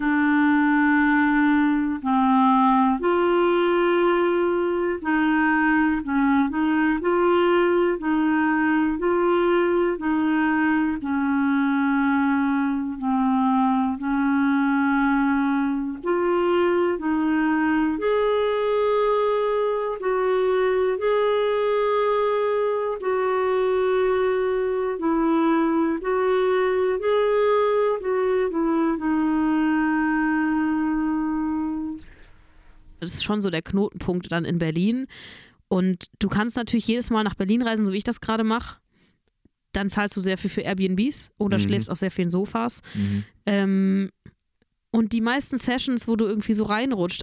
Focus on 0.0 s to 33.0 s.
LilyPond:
\new Staff \with { instrumentName = "clarinet" } { \time 4/4 \tempo 4 = 60 d'2 c'4 f'4~ | f'4 dis'4 cis'8 dis'8 f'4 | dis'4 f'4 dis'4 cis'4~ | cis'4 c'4 cis'2 |
f'4 dis'4 gis'2 | fis'4 gis'2 fis'4~ | fis'4 e'4 fis'4 gis'4 | fis'8 e'8 dis'2. | }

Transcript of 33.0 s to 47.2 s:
das ist schon so der Knotenpunkt dann in Berlin. Und du kannst natürlich jedes Mal nach Berlin reisen, so wie ich das gerade mache. Dann zahlst du sehr viel für Airbnbs oder Mhm. schläfst auf sehr vielen Sofas. Mhm. Ähm, und die meisten Sessions, wo du irgendwie so reinrutscht,